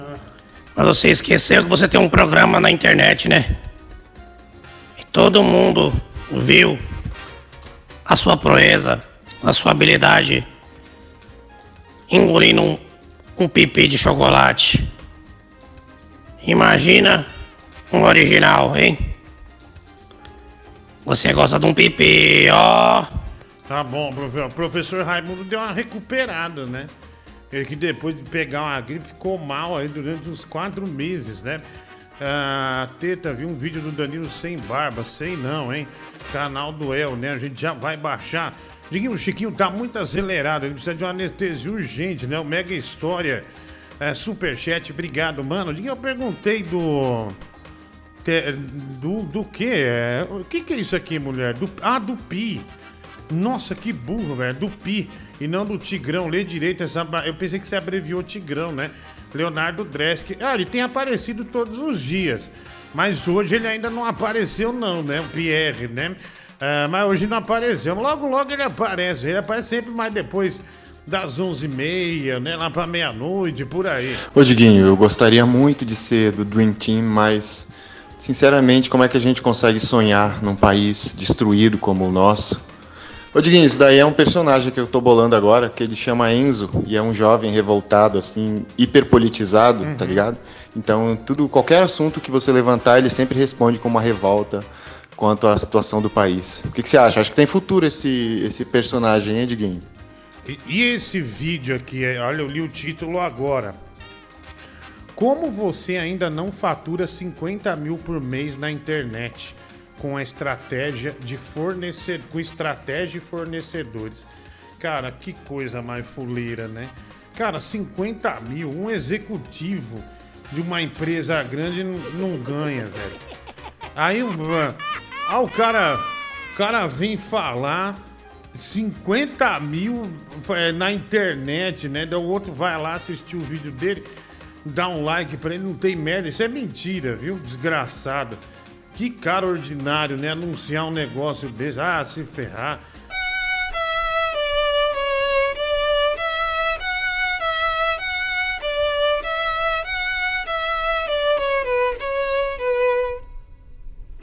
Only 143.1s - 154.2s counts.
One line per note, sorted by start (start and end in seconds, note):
143.10 143.71 F#5
143.73 144.34 E5
144.34 144.93 D5
144.93 145.54 C#5
145.55 146.16 D5
146.16 146.78 E5
146.80 147.39 F#5
147.39 147.98 E5
147.98 148.59 F#5
148.61 149.22 D5
149.23 149.84 E5
149.84 150.45 F#5
150.46 151.07 E5
151.07 151.38 D5
151.38 151.64 C#5
151.64 151.95 B4
151.99 152.58 C#5
152.58 153.19 B4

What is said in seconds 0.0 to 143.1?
Mas você esqueceu que você tem um programa na internet, né? E todo mundo viu a sua proeza, a sua habilidade engolindo um, um pipi de chocolate. Imagina um original, hein? Você gosta de um pipi, ó. Tá bom, profe- o professor Raimundo deu uma recuperada, né? Ele que depois de pegar uma gripe ficou mal aí durante uns quatro meses, né? Ah, Teta, vi um vídeo do Danilo sem barba, sei não, hein? Canal do El, né? A gente já vai baixar. Diguinho, o Chiquinho tá muito acelerado, ele precisa de uma anestesia urgente, né? O Mega História, é, Superchat, obrigado, mano. Eu perguntei do... do, do que? É, o que que é isso aqui, mulher? Do, ah, do Pi. Nossa, que burro, velho. Do Pi e não do Tigrão. Lê direito essa. Eu pensei que você abreviou Tigrão, né? Leonardo Dresk. Ah, ele tem aparecido todos os dias. Mas hoje ele ainda não apareceu, não, né? O Pierre, né? Ah, mas hoje não apareceu. Logo, logo ele aparece. Ele aparece sempre mais depois das 11h30, né? Lá pra meia-noite, por aí. Ô Diguinho, eu gostaria muito de ser do Dream Team, mas sinceramente, como é que a gente consegue sonhar num país destruído como o nosso? Ô Diguinho, isso daí é um personagem que eu tô bolando agora, que ele chama Enzo, e é um jovem revoltado, assim, hiperpolitizado, tá ligado? Então, tudo, qualquer assunto que você levantar, ele sempre responde com uma revolta quanto à situação do país. O que, que você acha? Acho que tem futuro esse, esse personagem, hein, Diguinho? E, e esse vídeo aqui, é- olha, eu li o título agora. Como você ainda não fatura 50 mil por mês na internet com a estratégia de fornecer, com estratégia e fornecedores? Cara, que coisa mais fuleira, né? Cara, 50 mil, um executivo de uma empresa grande não, ganha, velho. Aí ah, o cara, o cara vem falar 50 mil é, na internet, né? O outro vai lá assistir o vídeo dele, dá um like pra ele, não tem merda. Isso é mentira, viu? Desgraçado. Que cara ordinário, né? Anunciar um negócio desse. Ah, se ferrar.